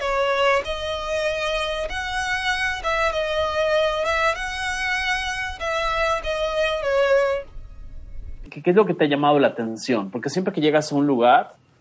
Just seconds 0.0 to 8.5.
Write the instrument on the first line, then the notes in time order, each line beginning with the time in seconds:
violin
0.00 C#5
0.64 D#5
1.89 F#5
2.83 E5
3.12 D#5
4.05 E5
4.35 F#5
5.59 E5
6.23 D#5
6.82 C#5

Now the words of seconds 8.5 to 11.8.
qué, qué es lo que te ha llamado la atención? Porque siempre que llegas a un lugar